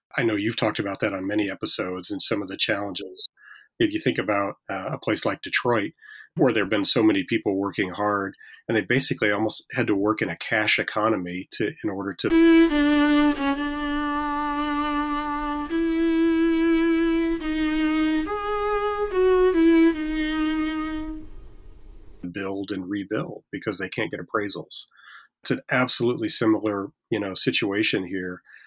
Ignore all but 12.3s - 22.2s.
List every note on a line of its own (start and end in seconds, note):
12.30 12.69 E4
12.69 13.33 D4
13.37 13.56 C#4
13.56 15.69 D4
15.69 17.39 E4
17.40 18.25 D#4
18.26 19.11 G#4
19.11 19.53 F#4
19.53 19.93 E4
19.93 21.21 D#4